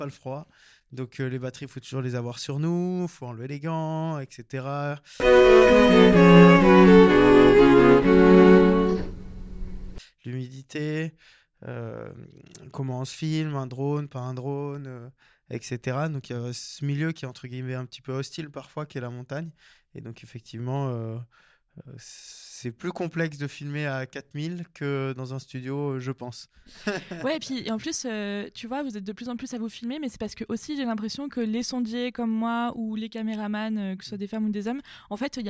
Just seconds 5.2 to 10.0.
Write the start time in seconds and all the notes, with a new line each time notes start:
5.20 B3 F#4 B4 D#5
5.44 A3
5.67 G#3 B3
5.88 F#3 A4
6.12 F3 C#4 G#4 C#5
6.60 F#3 F#4 B4
6.85 A4
7.07 B2 D4 G#4
7.55 C#3 C#4 F4
7.78 B3
8.01 F#3 A3 C#4 F#4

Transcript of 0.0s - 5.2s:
le froid. Donc les batteries, faut toujours les avoir sur nous, faut enlever les gants, etc.